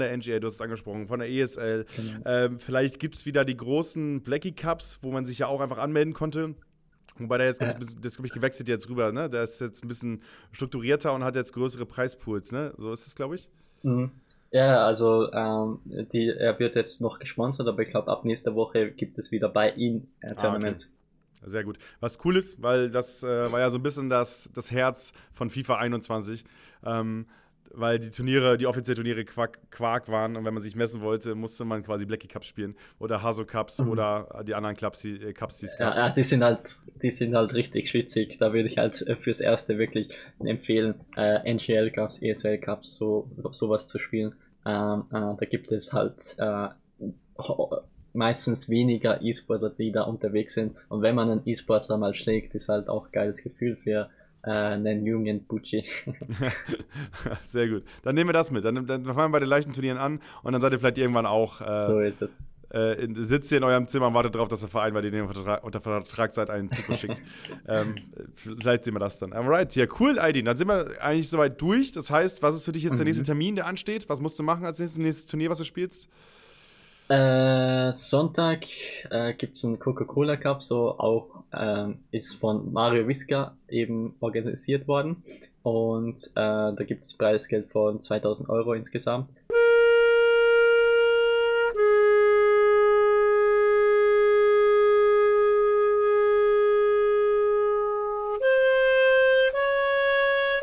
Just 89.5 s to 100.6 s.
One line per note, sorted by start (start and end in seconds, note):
89.50 91.72 A#4
91.74 98.40 G#4
98.40 99.51 C5
99.52 100.62 C#5